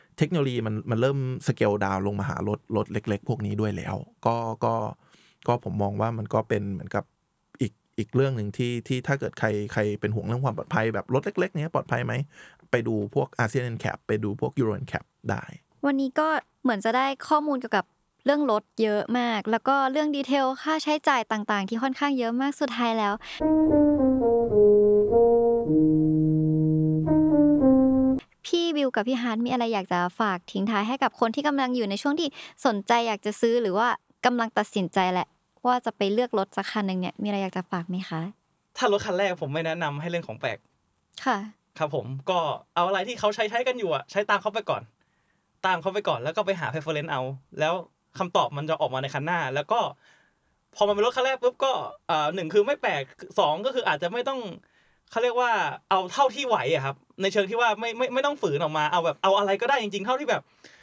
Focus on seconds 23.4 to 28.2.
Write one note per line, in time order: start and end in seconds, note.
23.40 23.68 D#4
23.70 23.97 D4
23.97 24.21 C4
24.21 24.49 A#3
24.49 25.05 G#3
25.10 25.65 A#3
25.65 27.05 D#3
27.06 27.30 D#4
27.30 27.59 D4
27.60 28.16 C4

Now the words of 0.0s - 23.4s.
เทคโนโลยีมันมันเริ่ม scale down ลงมาหารถรถเล็ก ๆ พวกนี้ด้วยแล้ว ก็ ก็ก็ผมมองว่ามันก็เป็นเหมือนกับอีกอีกเรื่องหนึ่งที่ที่ถ้าเกิดใครใครเป็นห่วงเรื่องความปลอดภัยแบบรถเล็ก ๆ เนี้ยปลอดภัยไหม ไปดูพวก ASEAN NCAP ไปดูพวก Euro NCAP ได้ วันนี้ก็เหมือนจะได้ข้อมูลเกี่ยวกับ เรื่องรถเยอะมาก แล้วก็เรื่อง detail ค่าใช้จ่ายต่างๆ ที่ค่อนข้างเยอะมากสุดท้ายแล้ว